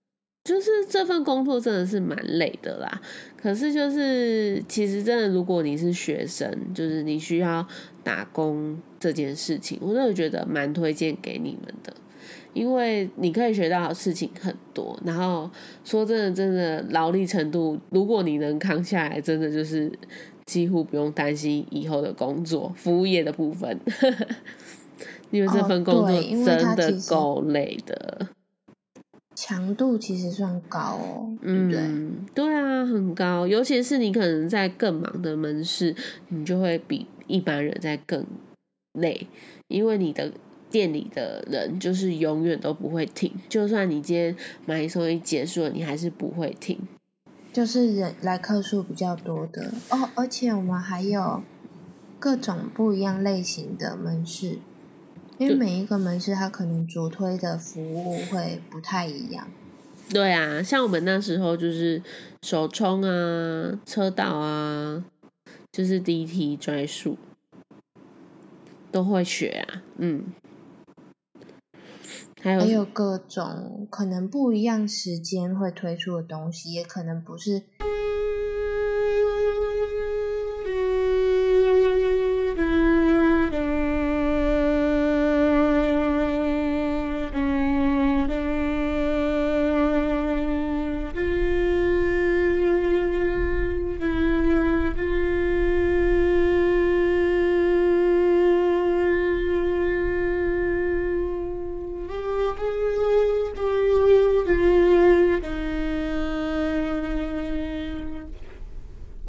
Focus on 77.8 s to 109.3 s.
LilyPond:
\new Staff \with { instrumentName = "viola" } { \time 4/4 \tempo 4 = 63 gis'2. fis'4~ | fis'4 e'4 d'2~ | d'2 cis'4 d'4~ | d'2 f'2~ |
f'4 e'4 f'2~ | f'1~ | f'4. g'8 gis'4 g'4 | f'4 dis'2. | }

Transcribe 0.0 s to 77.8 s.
就是这份工作真的是蛮累的啦，可是就是其实真的，如果你是学生，就是你需要打工这件事情，我真的觉得蛮推荐给你们的，因为你可以学到的事情很多。然后说真的，真的劳力程度，如果你能扛下来，真的就是几乎不用担心以后的工作，服务业的部分，因为这份工作真的够累的。强度其实算高哦，对不对？对啊，很高。尤其是你可能在更忙的门市，你就会比一般人在更累，因为你的店里的人就是永远都不会停。就算你今天买一送一结束了，你还是不会停。就是人来客数比较多的哦，而且我们还有各种不一样类型的门市。因为每一个门市，它可能主推的服务会不太一样。对啊，像我们那时候就是手冲啊、车道啊，就是 DT 专数 都会学啊。嗯，还有还有各种可能不一样时间会推出的东西，也可能不是